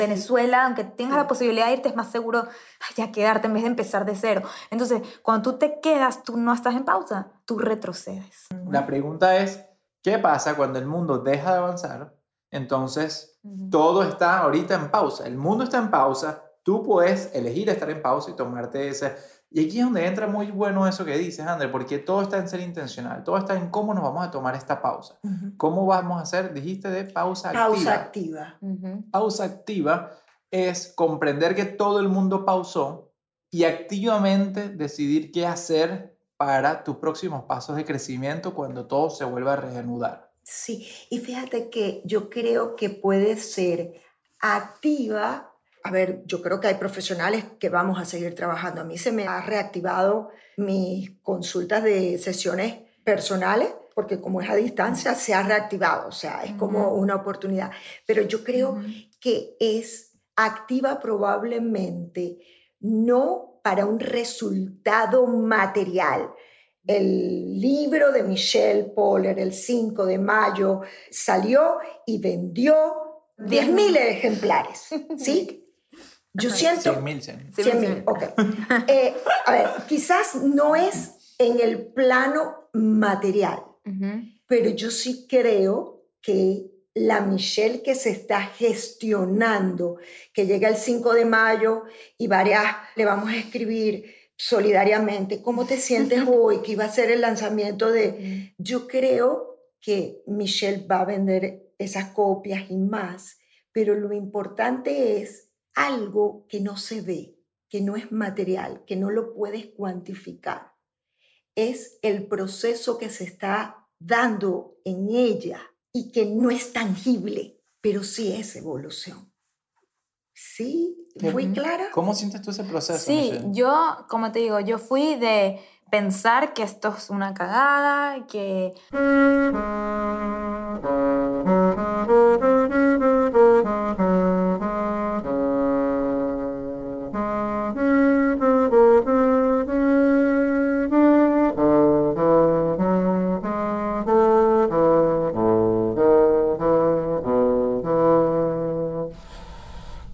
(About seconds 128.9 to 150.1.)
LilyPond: \new Staff \with { instrumentName = "bassoon" } { \time 4/4 \tempo 4 = 95 cis'4 gis2 cis4 | fis8 gis8 ais8 c'8 cis'8 c'8 ais8 gis8 | fis4 gis4 cis2~ | cis4 gis4 cis'4 c'8 ais8 |
c'4 cis'2 d'4 | d4 e4 fis4 gis4 | a4 e4 a,4 dis4 | e4 b,4 e2 | }